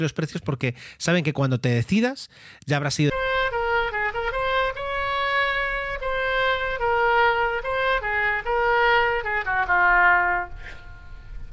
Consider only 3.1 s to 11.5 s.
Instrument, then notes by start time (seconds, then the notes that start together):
oboe
3.10 C5
3.51 A#4
3.91 G#4
4.13 A#4
4.31 C5
4.75 C#5
6.01 C5
6.79 A#4
7.63 C5
8.01 G#4
8.45 A#4
9.24 G#4
9.45 F#4
9.67 F4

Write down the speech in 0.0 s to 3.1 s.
los precios porque saben que cuando te decidas ya habrá sido